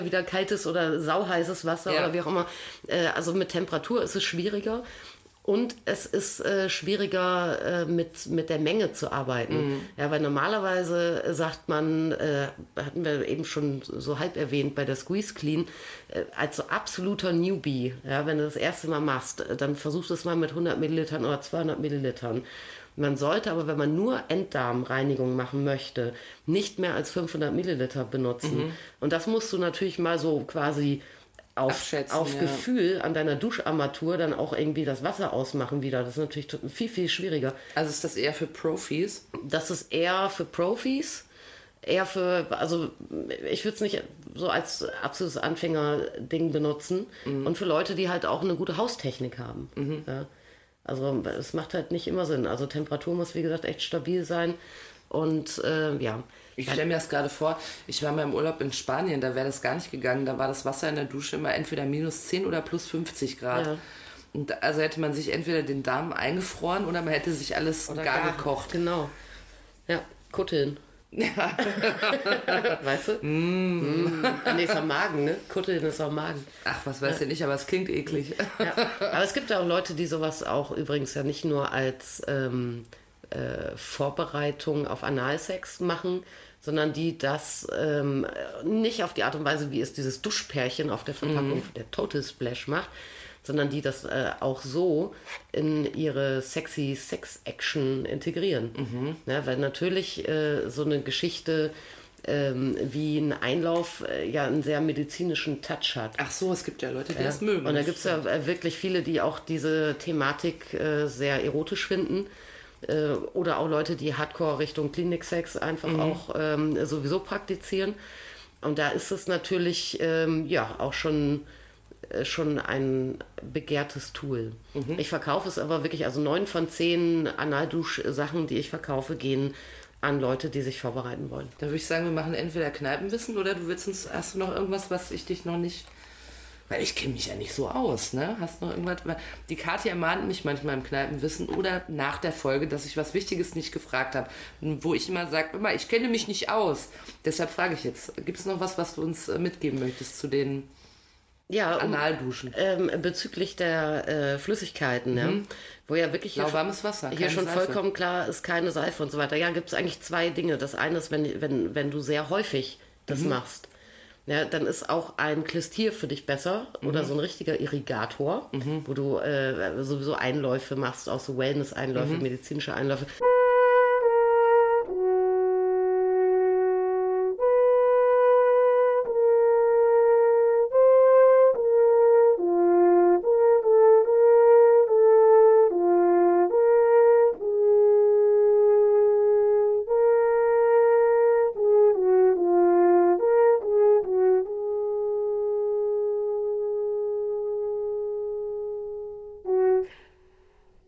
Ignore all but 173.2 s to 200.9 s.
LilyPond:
\new Staff \with { instrumentName = "horn" } { \time 4/4 \tempo 4 = 72 b'4 ais'4 fis'2~ | fis'4 b'2 ais'4~ | ais'4 c''4 ais'4 f'4 | ais'8 a'8 ais'4 a'4 f'4 |
ais'4 gis'2. | ais'2 gis'8 fis'8 f'4 | ais'8 gis'8 fis'8 gis'2~ gis'8~ | gis'2.~ gis'8 fis'8 | }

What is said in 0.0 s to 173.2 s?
wieder kaltes oder sauheißes Wasser Ja. oder wie auch immer. Äh, also mit Temperatur ist es schwieriger. Und es ist äh, schwieriger, äh, mit, mit der Menge zu arbeiten. Ja, weil normalerweise sagt man, äh, hatten wir eben schon so halb erwähnt bei der Squeeze Clean, äh, als so absoluter Newbie, ja, wenn du das erste Mal machst, äh, dann versuchst du es mal mit 100 Millilitern oder 200 Millilitern. Man sollte aber, wenn man nur Enddarmreinigung machen möchte, nicht mehr als 500 Milliliter benutzen. Und das musst du natürlich mal so quasi auf, auf ja. Gefühl an deiner Duscharmatur dann auch irgendwie das Wasser ausmachen wieder. Das ist natürlich viel, viel schwieriger. Also ist das eher für Profis? Das ist eher für Profis, eher für, also ich würde es nicht so als absolutes Anfängerding benutzen und für Leute, die halt auch eine gute Haustechnik haben. Ja. Also es macht halt nicht immer Sinn. Also Temperatur muss, wie gesagt, echt stabil sein. Und äh, ja. Ich stelle mir das gerade vor, ich war mal im Urlaub in Spanien, da wäre das gar nicht gegangen. Da war das Wasser in der Dusche immer entweder minus 10 oder plus 50 Grad. Ja. Und also hätte man sich entweder den Darm eingefroren oder man hätte sich alles gar, gekocht. Genau. Ja, Kutteln. Ja. Weißt du? Mm. Nee, ist am Magen, ne? Kutteln ist am Magen. Ach, was weiß ich nicht, aber es klingt eklig. Ja. Aber es gibt ja auch Leute, die sowas auch übrigens ja nicht nur als ähm, äh, Vorbereitung auf Analsex machen, sondern die das ähm, nicht auf die Art und Weise, wie es dieses Duschpärchen auf der Verpackung der Total Splash macht, sondern die das äh, auch so in ihre sexy Sex-Action integrieren. Ja, weil natürlich äh, so eine Geschichte ähm, wie ein Einlauf äh, ja einen sehr medizinischen Touch hat. Ach so, es gibt ja Leute, die das mögen. Und da gibt es ja äh, wirklich viele, die auch diese Thematik äh, sehr erotisch finden. Äh, oder auch Leute, die Hardcore Richtung Kliniksex einfach auch ähm, sowieso praktizieren. Und da ist es natürlich ähm, ja auch schon, äh, schon ein begehrtes Tool. Ich verkaufe es aber wirklich, also neun von zehn Analdusch-Sachen, die ich verkaufe, gehen an Leute, die sich vorbereiten wollen. Da würde ich sagen, wir machen entweder Kneipenwissen oder du willst uns, hast du noch irgendwas, was ich dich noch nicht, weil ich kenne mich ja nicht so aus, ne? Hast du noch irgendwas, die Katja ermahnt mich manchmal im Kneipenwissen oder nach der Folge, dass ich was Wichtiges nicht gefragt habe, wo ich immer sage, immer, ich kenne mich nicht aus. Deshalb frage ich jetzt, gibt es noch was, was du uns äh, mitgeben möchtest zu den Ja, um, Analduschen? ähm, bezüglich der äh, Flüssigkeiten, ja, wo ja wirklich hier, Lauwarmes Wasser, hier schon Seife. vollkommen klar ist, keine Seife und so weiter. Ja, gibt es eigentlich zwei Dinge. Das eine ist, wenn, wenn, wenn du sehr häufig das Mhm. machst, ja, dann ist auch ein Klistier für dich besser Mhm. oder so ein richtiger Irrigator, wo du äh, sowieso Einläufe machst, auch so Wellness-Einläufe, medizinische Einläufe.